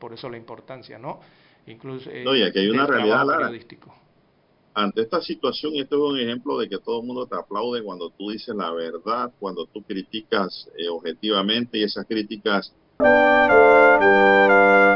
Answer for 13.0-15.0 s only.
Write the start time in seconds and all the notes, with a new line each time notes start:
13.00 B3 D4 D5 G5
13.48 A3 C5 F5
13.99 G3 B4 G5
14.48 F5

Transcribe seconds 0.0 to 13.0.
por eso la importancia, ¿no? Incluso No, y aquí hay una realidad, Lara. periodístico. Ante esta situación, y esto es un ejemplo de que todo el mundo te aplaude cuando tú dices la verdad, cuando tú criticas eh, objetivamente y esas críticas